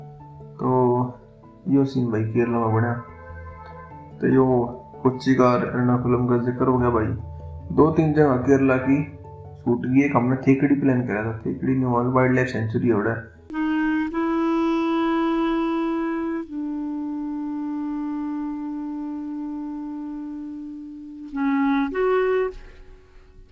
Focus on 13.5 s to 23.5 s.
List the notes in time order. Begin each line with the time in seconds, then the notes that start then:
13.50 D#4
14.10 E4
16.44 D4
21.32 C#4
21.91 F#4